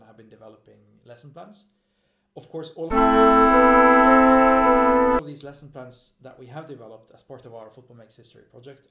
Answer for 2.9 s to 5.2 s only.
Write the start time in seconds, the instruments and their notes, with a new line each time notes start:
2.90 bassoon A3, clarinet C4, oboe E4, flute A4
3.50 bassoon B3
4.04 bassoon C4
4.62 bassoon B3